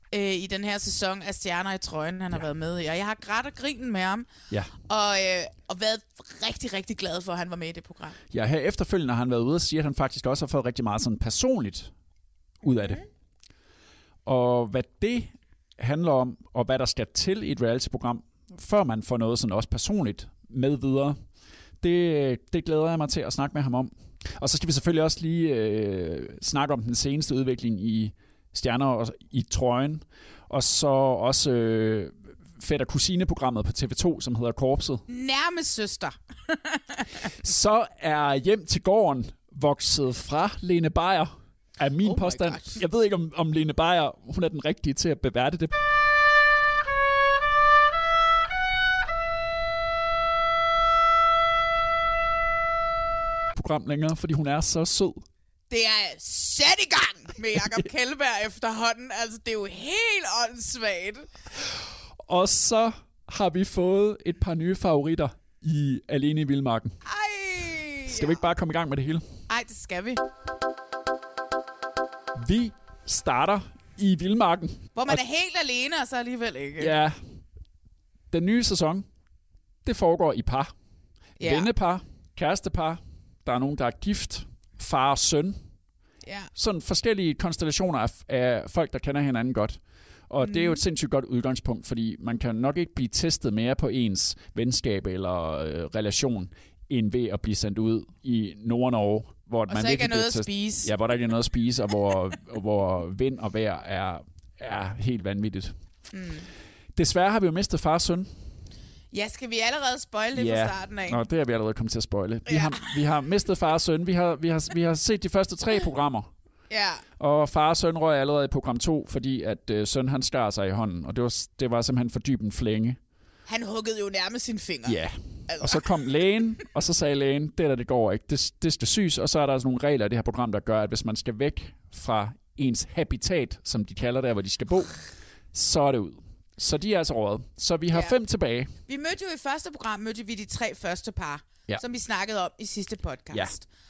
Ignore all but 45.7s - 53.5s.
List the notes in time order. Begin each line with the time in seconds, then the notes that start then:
45.72 D5
46.86 C#5
47.40 D5
47.91 E5
48.49 F#5
49.07 E5